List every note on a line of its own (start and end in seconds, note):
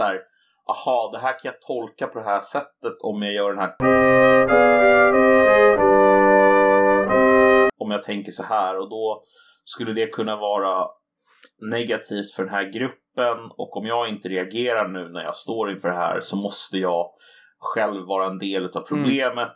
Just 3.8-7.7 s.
3.80 4.45 C4
3.80 4.47 G4
3.80 4.48 C5
3.80 4.47 D#5
4.47 5.12 B3
4.47 4.80 G#4
4.47 5.12 D5
4.47 5.12 F5
4.80 5.45 G4
5.12 5.44 C4
5.12 5.76 C5
5.12 5.77 D#5
5.44 5.77 G#3
5.44 5.75 G#4
5.75 7.09 G3
5.75 7.06 D4
5.75 7.06 B4
5.75 7.08 D5
7.07 7.70 C4
7.07 7.70 G4
7.07 7.70 D#5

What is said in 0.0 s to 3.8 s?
så här, aha det här kan jag tolka på det här sättet om jag gör den här,